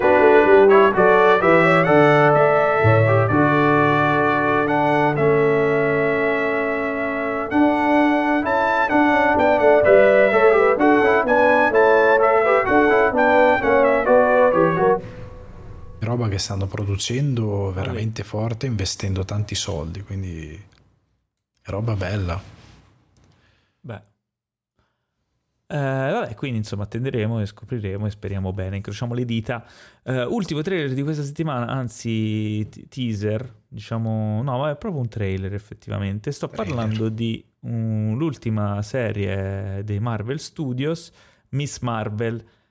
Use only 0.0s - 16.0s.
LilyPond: <<
  \new Staff \with { instrumentName = "trumpet" } { \time 4/4 \tempo 4 = 128 b'4. cis''8 d''4 e''4 | fis''4 e''2 d''4~ | d''2 fis''4 e''4~ | e''1 |
fis''2 a''4 fis''4 | g''8 fis''8 e''2 fis''4 | gis''4 a''4 e''4 fis''4 | g''4 fis''8 e''8 d''4 cis''4 | }
  \new Staff \with { instrumentName = "horn" } { \time 4/4 fis'4 g'4 a'4 b'8 cis''8 | d''2 cis''4 a'4~ | a'1~ | a'1~ |
a'1 | d''2 cis''8 b'8 a'4 | b'4 cis''4. b'8 a'4 | b'4 cis''4 b'4. ais'8 | }
  \new Staff \with { instrumentName = "trombone" } { \time 4/4 d'4. e'8 fis'4 g'4 | a'2~ a'8 g'8 fis'4~ | fis'2 d'4 cis'4~ | cis'1 |
d'2 e'4 d'4~ | d'4 b'4 a'8 g'8 fis'8 e'8 | d'4 e'4 a'8 g'8 fis'8 e'8 | d'4 cis'4 fis'4 g'8 fis'8 | }
  \new Staff \with { instrumentName = "tuba" } { \time 4/4 b8 a8 g4 fis4 e4 | d4 a4 a,4 d4~ | d2. a4~ | a1 |
d'2 cis'4 d'8 cis'8 | b8 a8 g4 a4 d'8 cis'8 | b4 a2 d'8 cis'8 | b4 ais4 b4 e8 fis8 | }
>>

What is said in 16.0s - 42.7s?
roba che stanno producendo veramente forte, investendo tanti soldi, quindi roba bella. Beh, Uh, vabbè, quindi insomma attenderemo e scopriremo e speriamo bene, incrociamo le dita. Uh, ultimo trailer di questa settimana, anzi t- teaser, diciamo, no, è proprio un trailer effettivamente. Sto trailer. parlando di um, l'ultima serie dei Marvel Studios, Miss Marvel.